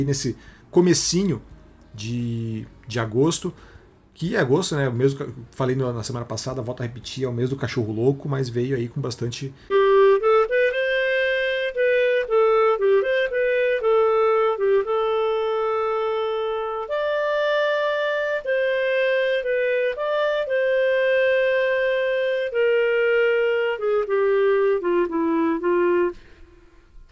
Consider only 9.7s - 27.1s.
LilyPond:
\new Staff \with { instrumentName = "clarinet" } { \time 4/4 \tempo 4 = 117 g'4 a'8 b'8 c''2 | b'4 a'4 g'8 c''8 b'4 | a'4. g'8 a'2~ | a'2 d''2~ |
d''4 c''2 b'4 | d''4 c''2.~ | c''4 ais'2~ ais'8 gis'8 | g'4. f'8 e'4 f'4 | }